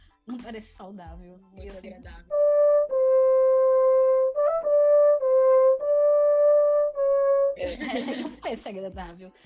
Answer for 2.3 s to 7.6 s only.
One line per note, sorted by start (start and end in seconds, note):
2.30 2.88 D5
2.89 4.35 C5
4.35 4.47 D5
4.47 4.61 E5
4.63 5.20 D5
5.20 5.78 C5
5.79 6.94 D5
6.94 7.52 C#5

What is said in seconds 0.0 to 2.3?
Não parece saudável. Muito eu tenho- agradável.